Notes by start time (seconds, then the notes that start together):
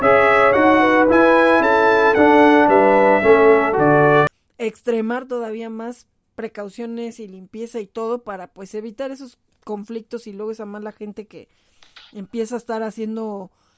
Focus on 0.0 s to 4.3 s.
0.00 C#4 G#4 C#5 E5
0.52 D#4 F#4 F#5
0.80 B4
1.09 E4 G#5
1.59 C#4 A4 A5
2.14 D4 F#5
2.67 G3 B4 E5
3.22 A3 C#4 A4
3.73 D3 F#4 D5